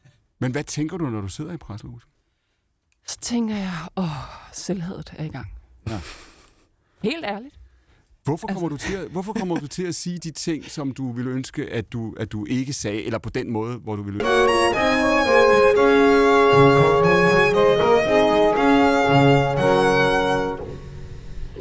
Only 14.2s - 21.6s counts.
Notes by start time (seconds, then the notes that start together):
14.20 A#3 F#4 C#5 F#5
14.47 F4 A#5
14.73 C4 D#4 D#5 G#5
14.99 C#5
15.24 A#3 G#4 C5
15.51 G#3
15.74 C#4 C#5 F5
16.52 C#3
16.78 D#3
17.02 F3 G#5
17.29 F#3
17.53 G#3 C5 D#5
17.77 A#3 A#4
18.04 C4 D#4 G#4
18.29 G#3
18.55 C#4 F5
19.08 C#3
19.56 F#3 A#4 F#5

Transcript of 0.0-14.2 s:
Men hvad tænker du, når du sidder i presselogen? Så tænker jeg, åh, selvhadet er i gang. Ja. Helt ærligt. Hvorfor kommer, du til at, hvorfor kommer du til at sige de ting, som du ville ønske, at du, at du ikke sagde, eller på den måde, hvor du ville